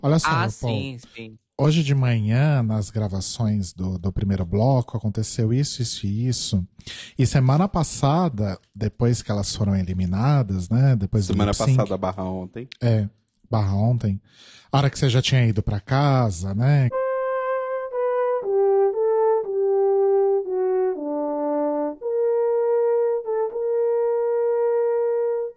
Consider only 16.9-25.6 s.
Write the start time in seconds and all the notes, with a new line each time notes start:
16.90 C5
17.91 B4
18.43 G4
18.93 A4
19.44 G4
20.44 F#4
20.95 D4
22.01 A#4
23.24 A4
23.51 A#4